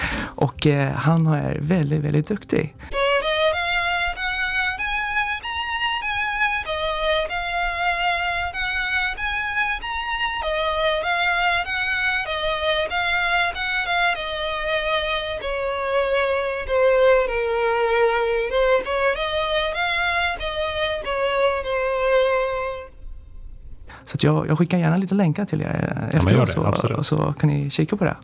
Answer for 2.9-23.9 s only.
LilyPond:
\new Staff \with { instrumentName = "violin" } { \time 4/4 \tempo 4 = 96 cis''8 dis''8 f''4 fis''4 gis''4 | ais''4 gis''4 dis''4 f''4~ | f''4 fis''4 gis''4 ais''4 | dis''4 f''4 fis''4 dis''4 |
f''4 fis''8 f''8 dis''2 | cis''2 c''4 ais'4~ | ais'4 c''8 cis''8 dis''4 f''4 | dis''4 cis''4 c''2 | }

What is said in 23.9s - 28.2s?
Så att jag, jag skickar gärna lite länkar till er ja, efteråt så, så kan ni kika på det.